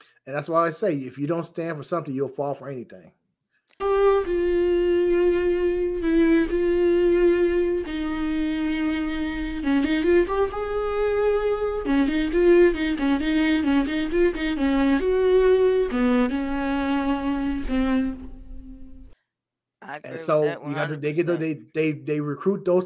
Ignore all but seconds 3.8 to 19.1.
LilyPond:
\new Staff \with { instrumentName = "viola" } { \time 4/4 \tempo 4 = 134 g'4 f'2.~ | f'4 e'4 f'2~ | f'4 dis'2.~ | dis'4 cis'8 dis'8 f'8 g'8 gis'4~ |
gis'2 cis'8 dis'8 f'4 | dis'8 cis'8 dis'4 cis'8 dis'8 f'8 dis'8 | cis'4 fis'2 b4 | cis'2. c'4 | }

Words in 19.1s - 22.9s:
I agree And so you got to they get the, they they they recruit those